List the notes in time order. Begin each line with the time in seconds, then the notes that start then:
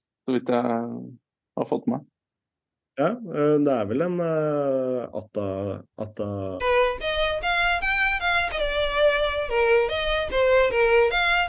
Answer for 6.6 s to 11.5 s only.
6.60 B4
7.01 D#5
7.42 F5
7.81 G5
8.20 F5
8.51 D#5
8.59 D5
9.49 A#4
9.88 D#5
10.31 C5
10.71 A#4
11.11 F5